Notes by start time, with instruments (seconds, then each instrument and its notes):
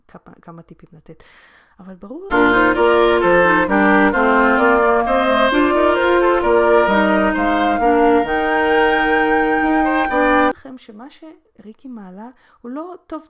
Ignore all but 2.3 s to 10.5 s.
2.30 bassoon A#2, clarinet D4, oboe F4, flute A#4
2.52 clarinet D#4, flute C5
2.74 bassoon A#3, clarinet F4, oboe A#4, flute D5
3.20 bassoon F3, oboe A4, flute C5
3.43 clarinet D#4
3.67 bassoon G3, clarinet D4, oboe G4, flute A#4
4.11 bassoon A3, clarinet C4, oboe F4, flute C5
4.57 bassoon A#3, flute D5
4.82 clarinet A#3
5.05 bassoon C4, oboe C5, flute D#5
5.27 clarinet A3
5.51 bassoon D4, clarinet F4, flute D5
5.74 bassoon D#4, oboe A#4
5.95 bassoon F4, flute C5
6.21 oboe A4
6.42 bassoon A#3, oboe A#4, flute D5
6.87 bassoon G3, clarinet D#4, flute D#5
7.33 bassoon G#3, oboe C5, flute F5
7.79 bassoon A#3, clarinet D4, oboe A#4
8.23 bassoon D#3, clarinet D#4, flute G5
9.61 bassoon D#4
9.84 oboe C5
10.09 bassoon B3, clarinet D4, oboe D5